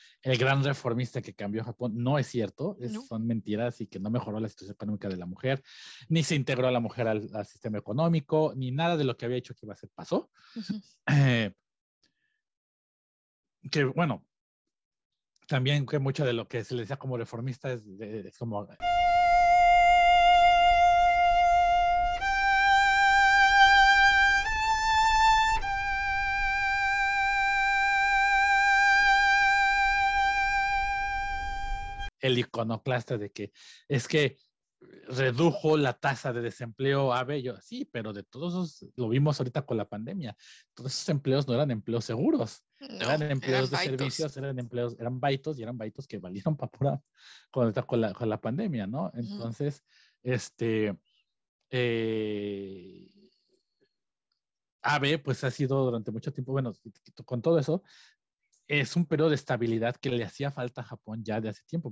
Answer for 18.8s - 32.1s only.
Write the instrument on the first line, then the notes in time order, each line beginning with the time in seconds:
violin
18.80 F5
22.20 G5
24.44 A5
25.61 G5